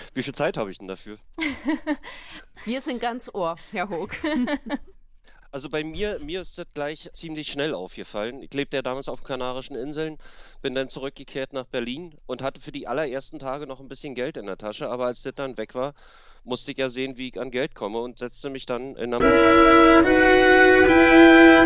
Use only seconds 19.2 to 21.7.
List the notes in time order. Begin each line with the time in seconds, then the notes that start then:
19.20 C#4 E4 A#4 E5
20.03 D#4 F#4 B4 F#5
20.87 E4 G5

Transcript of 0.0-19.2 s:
Wie viel Zeit habe ich denn dafür? wir sind ganz Ohr, Herr Hoog. Also bei mir, mir ist das gleich ziemlich schnell aufgefallen. Ich lebte ja damals auf den Kanarischen Inseln, bin dann zurückgekehrt nach Berlin und hatte für die allerersten Tage noch ein bisschen Geld in der Tasche, aber als das dann weg war, musste ich ja sehen, wie ich an Geld komme und setzte mich dann in der